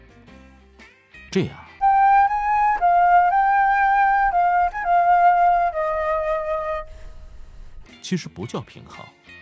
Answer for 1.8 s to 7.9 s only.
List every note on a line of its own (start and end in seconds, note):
1.80 2.27 G5
2.27 2.78 G#5
2.80 3.30 F5
3.30 4.31 G5
4.31 4.70 F5
4.72 4.84 G#5
4.84 5.72 F5
5.72 6.86 D#5